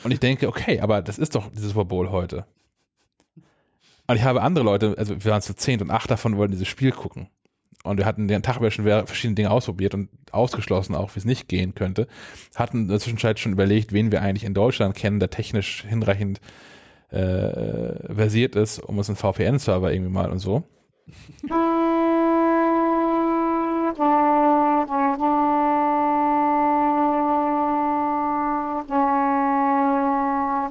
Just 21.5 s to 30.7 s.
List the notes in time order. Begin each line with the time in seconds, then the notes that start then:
21.50 E4
23.96 D4
24.85 C#4
25.16 D4
28.85 C#4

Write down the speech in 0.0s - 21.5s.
Und ich denke, okay, aber das ist doch dieses Bowl heute. Und ich habe andere Leute, also wir waren zu zehn und acht davon wollten dieses Spiel gucken. Und wir hatten den Tag über schon verschiedene Dinge ausprobiert und ausgeschlossen auch, wie es nicht gehen könnte. Hatten in der Zwischenzeit schon überlegt, wen wir eigentlich in Deutschland kennen, der technisch hinreichend äh, versiert ist, um uns einen VPN-Server irgendwie mal und so.